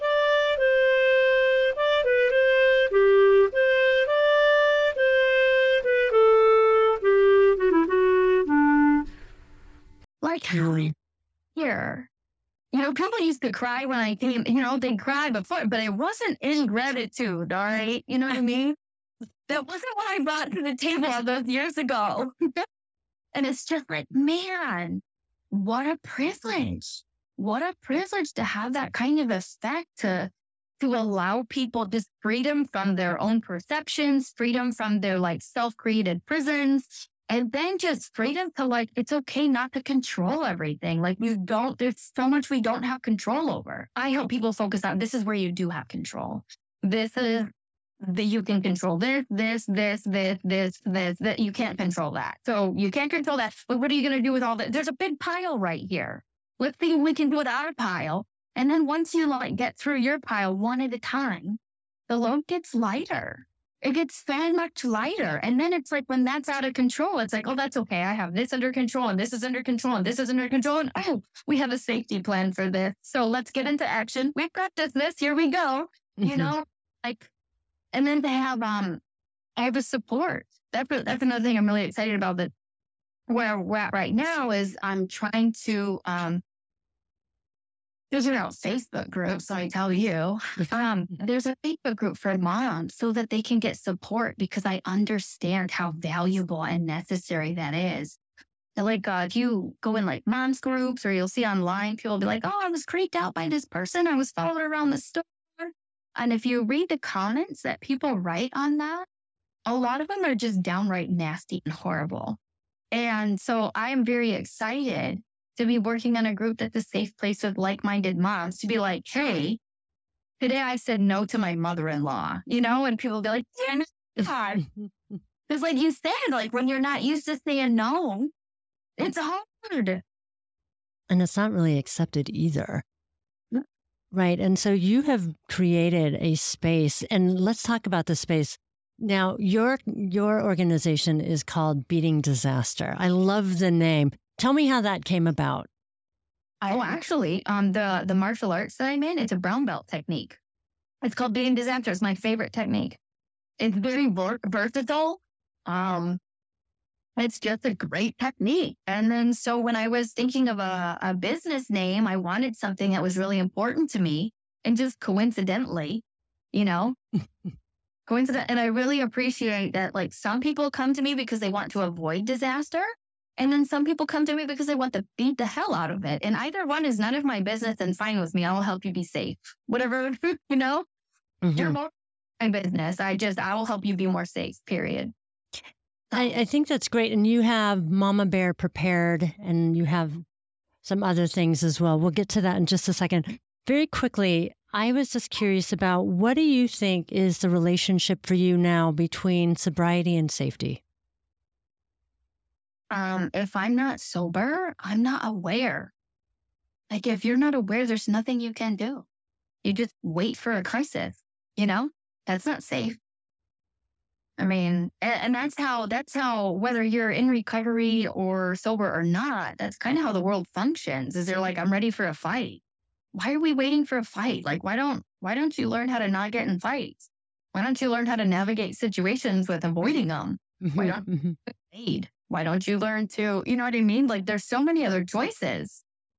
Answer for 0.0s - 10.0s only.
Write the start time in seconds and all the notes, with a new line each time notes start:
0.00 D5
0.57 C5
1.75 D5
2.04 B4
2.31 C5
2.90 G4
3.52 C5
4.06 D5
4.95 C5
5.83 B4
6.11 A4
7.01 G4
7.57 F#4
7.71 E4
7.87 F#4
8.45 D4